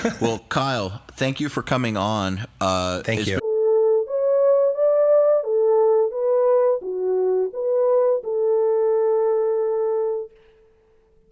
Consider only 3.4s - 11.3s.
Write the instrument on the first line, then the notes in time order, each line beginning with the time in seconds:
horn
3.40 A4
4.06 C#5
4.74 D5
5.43 A4
6.11 B4
6.81 F#4
7.53 B4
8.23 A4